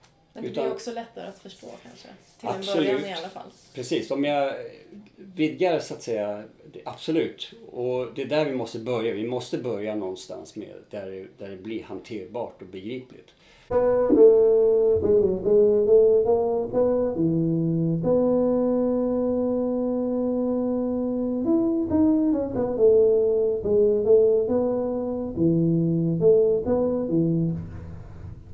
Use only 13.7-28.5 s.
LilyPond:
\new Staff \with { instrumentName = "tuba" } { \time 4/4 \tempo 4 = 139 b4 a2 gis8 fis8 | gis4 a4 ais4 b4 | e2 b2~ | b1~ |
b2 e'4 dis'4 | cis'8 b8 a2 gis4 | a4 b2 e4~ | e4 a4 b4 e4 | }